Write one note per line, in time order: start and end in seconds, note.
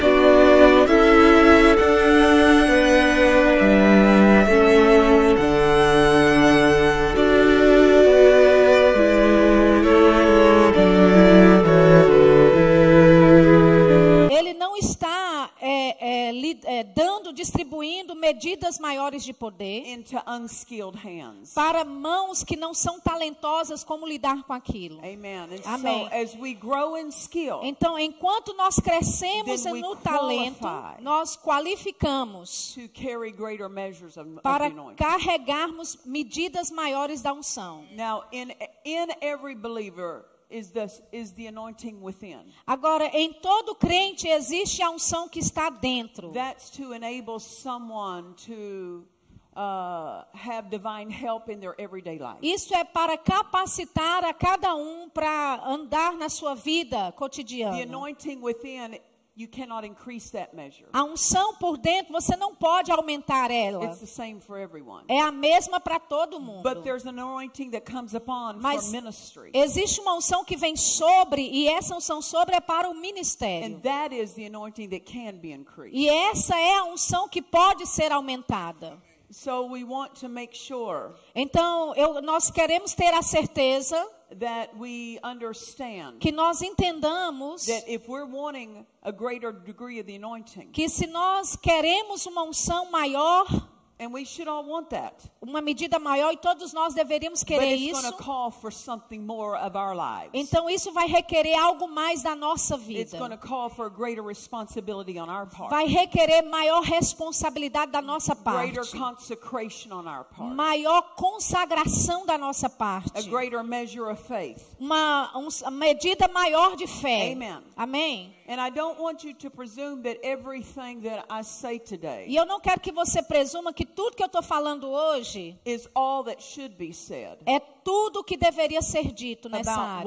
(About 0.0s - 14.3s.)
0.00 0.87 B3
0.00 0.87 D4
0.00 0.87 F#4
0.00 0.86 D5
0.86 1.76 C#4
0.86 1.77 E4
0.86 2.66 A4
0.86 1.76 E5
1.76 4.47 D4
1.76 2.67 D4
1.76 3.55 F#5
2.67 3.56 B3
2.67 4.47 B4
3.58 4.46 G3
3.58 5.36 E5
4.46 5.35 A3
4.46 5.39 C#4
4.46 8.05 A4
5.36 7.15 D3
5.36 7.13 D4
5.36 7.15 F#5
7.13 8.04 D4
7.13 8.93 F#4
7.13 9.83 D5
8.05 8.93 B3
8.05 9.82 B4
8.93 9.83 G#3
8.93 10.74 E4
9.82 10.27 A3
9.82 13.40 A4
9.82 10.72 C#5
10.27 10.72 G#3
10.74 11.63 F#3
10.74 11.14 D4
10.74 11.63 D5
11.14 11.58 E4
11.63 12.07 E3
11.63 12.54 F#4
11.63 12.10 C#5
12.07 12.51 D3
12.07 14.29 B4
12.54 14.29 E3
12.54 13.87 E4
13.41 14.29 G#4
13.87 14.29 D4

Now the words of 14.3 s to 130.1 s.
Ele não está é, é, é, dando, distribuindo medidas maiores de poder into unskilled hands. para mãos que não são talentosas como lidar com aquilo. Amen. Amém. so as we grow in skill, Então, enquanto nós crescemos no talento, nós qualificamos of, of para anointing. carregarmos medidas maiores da unção. Now, in in every believer is this is the anointing within. Agora, em todo crente existe a unção que está dentro. That's to enable someone to uh, have divine help in their everyday life. Isso é para capacitar a cada um para andar na sua vida The cotidiana. anointing within, you cannot increase that measure. A unção por dentro, você não pode aumentar ela. It's the same for everyone. É a mesma para todo mundo. But there's an anointing that comes upon Mas for ministry. existe uma unção que vem sobre, e essa unção sobre é para o ministério. And that is the anointing that can be increased. E essa é a unção que pode ser aumentada. So we want to make sure Então, eu- nós queremos ter a certeza that we understand que nós entendamos that if we're wanting a greater degree of the anointing, que se nós queremos uma unção maior, and we should all want that, uma medida maior, e todos nós deveríamos but querer it's going isso, to call for something more of our lives. então isso vai requerer algo mais da nossa It's going to vida. call for greater responsibility on our part, Vai requerer maior responsabilidade da nossa greater parte, consecration on our part, maior consagração da nossa a parte, greater measure of faith. uma uns- medida maior de fé. Amen. Amém. And I don't want you to presume that everything that I say E today eu não quero que você presuma que tudo que eu estou falando hoje is all that should be said é tudo que deveria ser dito nessa área.